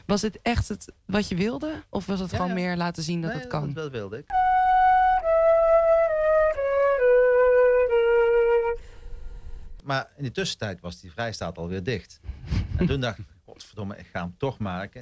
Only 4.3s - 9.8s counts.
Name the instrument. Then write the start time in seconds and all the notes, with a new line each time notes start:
flute
4.30 F#5
5.21 E5
6.08 D#5
6.55 C#5
6.98 B4
7.88 A#4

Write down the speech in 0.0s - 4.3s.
Was dit echt het wat je wilde? Of was het gewoon meer laten zien dat het kan? dat wilde ik.